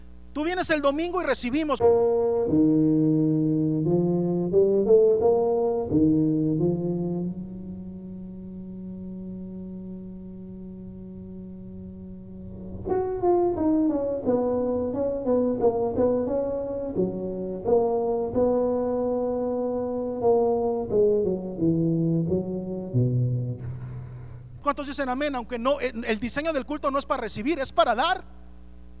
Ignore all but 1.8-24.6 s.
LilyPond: \new Staff \with { instrumentName = "tuba" } { \time 4/4 \tempo 4 = 88 ais4 dis2 f4 | g8 a8 ais4 dis4 f4 | fis1~ | fis1~ |
fis16 fis'8 f'8 dis'8 cis'8 b4 cis'8 b16~ | b16 ais8 b8 cis'4 fis4 ais8.~ | ais16 b2~ b8. ais4 | gis8 fis8 e4 fis4 b,4 | }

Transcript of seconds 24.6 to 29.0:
¿Cuántos dicen amén? Aunque no, el diseño del culto no es para recibir, es para dar.